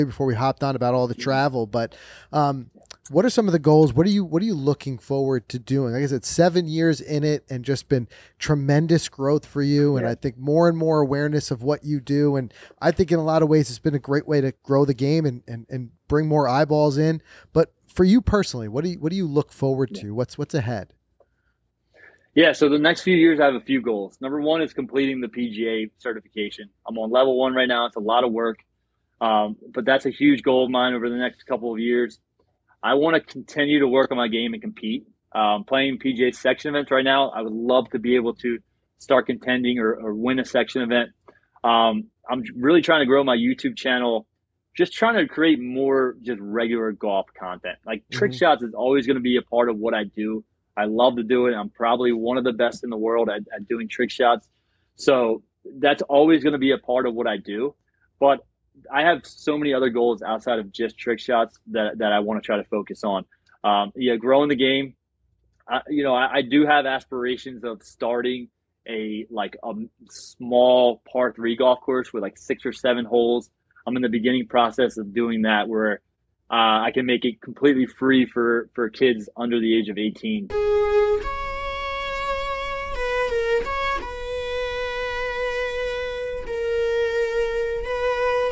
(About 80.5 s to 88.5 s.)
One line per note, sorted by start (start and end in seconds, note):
80.50 81.20 G#4
81.23 82.95 C#5
82.95 83.29 B4
83.29 83.64 A#4
83.64 83.99 C#5
84.01 86.45 B4
86.47 87.84 A#4
87.84 88.51 B4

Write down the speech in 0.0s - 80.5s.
before we hopped on about all the travel. But um, what are some of the goals? What are you what are you looking forward to doing? Like I said, seven years in it, and just been tremendous growth for you. And I think more and more awareness of what you do. And I think in a lot of ways, it's been a great way to grow the game and and, and bring more eyeballs in. But for you personally, what do you what do you look forward to? What's what's ahead? Yeah, so the next few years, I have a few goals. Number one is completing the PGA certification. I'm on level one right now. It's a lot of work, um, but that's a huge goal of mine over the next couple of years. I want to continue to work on my game and compete. Um, playing PGA section events right now, I would love to be able to start contending or, or win a section event. Um, I'm really trying to grow my YouTube channel, just trying to create more just regular golf content. Like trick Mhm. shots is always going to be a part of what I do. I love to do it. I'm probably one of the best in the world at, at doing trick shots. So that's always going to be a part of what I do. But I have so many other goals outside of just trick shots that, that I want to try to focus on. Um, yeah, growing the game. I, you know, I, I do have aspirations of starting a like a small par three golf course with like six or seven holes. I'm in the beginning process of doing that where uh, I can make it completely free for for kids under the age of 18